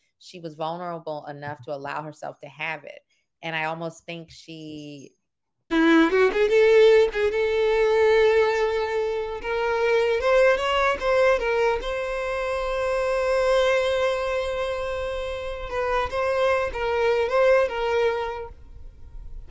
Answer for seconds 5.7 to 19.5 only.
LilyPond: \new Staff \with { instrumentName = "violin" } { \time 4/4 \tempo 4 = 150 e'4 fis'8 gis'8 a'4. gis'8 | a'1~ | a'4~ a'16 ais'2 c''8.~ | c''16 cis''4 c''4 ais'4 c''8.~ |
c''1~ | c''1~ | c''4 b'4 c''4. ais'8~ | ais'4 c''4 ais'2 | }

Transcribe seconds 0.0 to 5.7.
she was vulnerable enough to allow herself to have it. And i almost think she